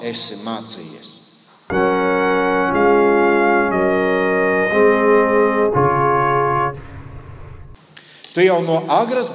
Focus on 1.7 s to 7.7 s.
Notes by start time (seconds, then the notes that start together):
1.70 F#3 C#4 A#4 F#5
2.68 G#3 F4 F5
3.70 F#3 A#4 D#5
4.70 G#3 C4 G#4
5.73 C#3 F4 C#5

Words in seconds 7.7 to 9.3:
Tu jau no agras